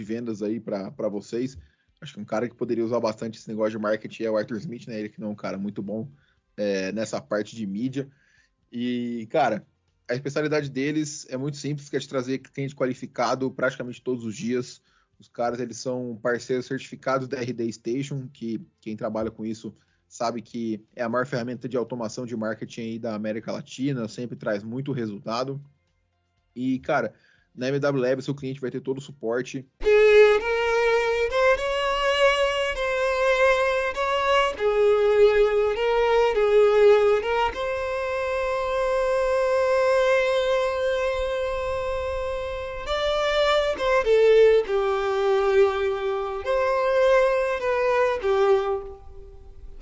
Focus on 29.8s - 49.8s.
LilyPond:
\new Staff \with { instrumentName = "violin" } { \time 4/4 \tempo 4 = 101 gis'4 ais'4. c''8 cis''4~ | cis''4 c''2 cis''4 | gis'2 ais'4 gis'4~ | gis'8 ais'8 c''2.~ |
c''1~ | c''2 d''4. c''8 | a'4 g'2. | c''2 b'4 g'4 | }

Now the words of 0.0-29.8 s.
vendas aí para vocês. Acho que um cara que poderia usar bastante esse negócio de marketing é o Arthur Smith, né? Ele que não é um cara muito bom é, nessa parte de mídia. E, cara, a especialidade deles é muito simples, que é de trazer cliente qualificado praticamente todos os dias. Os caras, eles são parceiros certificados da RD Station, que quem trabalha com isso sabe que é a maior ferramenta de automação de marketing aí da América Latina, sempre traz muito resultado. E, cara, na MW Lab, seu cliente vai ter todo o suporte